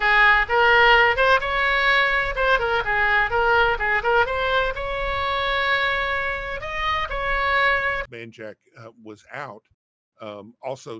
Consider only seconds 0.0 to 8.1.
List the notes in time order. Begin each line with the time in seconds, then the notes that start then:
0.00 G#4
0.49 A#4
1.16 C5
1.40 C#5
2.35 C5
2.59 A#4
2.84 G#4
3.30 A#4
3.79 G#4
4.03 A#4
4.26 C5
4.75 C#5
6.60 D#5
7.09 C#5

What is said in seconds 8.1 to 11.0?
manjack uh, was out um, also